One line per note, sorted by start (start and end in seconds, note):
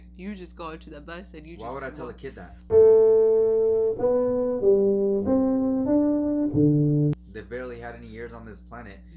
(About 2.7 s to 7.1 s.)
2.70 3.95 A3
3.98 4.61 B3
4.61 5.24 G3
5.25 5.86 C4
5.86 6.49 D4
6.53 7.13 D3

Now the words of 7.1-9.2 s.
They barely had any years on this planet.